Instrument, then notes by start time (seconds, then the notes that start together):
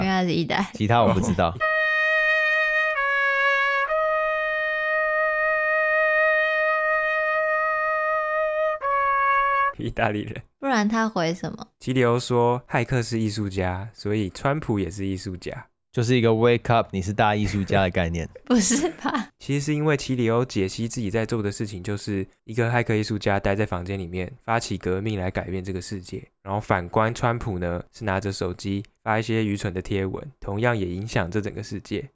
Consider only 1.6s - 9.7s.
trumpet
1.60 D#5
2.95 C#5
3.88 D#5
8.81 C#5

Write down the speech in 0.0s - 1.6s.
因为他是意大利，其他我不知道。